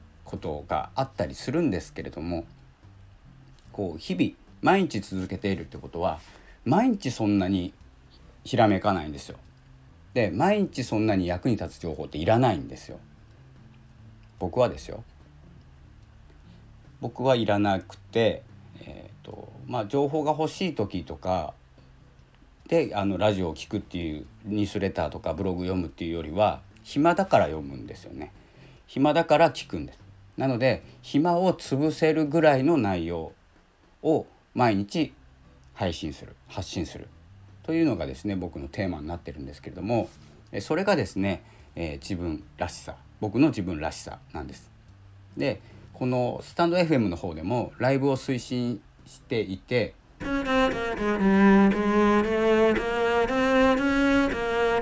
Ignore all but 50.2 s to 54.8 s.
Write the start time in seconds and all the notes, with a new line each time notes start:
50.24 C#4
50.45 C4
50.72 A#3
50.97 G#3
51.19 G3
51.73 G#3
52.24 A3
52.77 A#3
53.29 C4
53.78 C#4
54.32 A#3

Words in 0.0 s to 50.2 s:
ことがあったりするんですけれどもこう日々毎日続けているってことは毎日そんなにひらめかないんですよ。で毎日そんなに役に立つ情報っていらないんですよ。僕はですよ。僕はいらなくて、えーとまあ、情報が欲しい時とかであのラジオを聴くっていうニュースレターとかブログ読むっていうよりは暇だから読むんですよね。暇だから聞くんです。なので暇を潰せるぐらいの内容を毎日配信する発信する。というのがですね僕のテーマになってるんですけれどもそれがですね、えー、自分らしさ。僕の自分らしさなんです。で このスタンド FM の方でもライブを推進していて、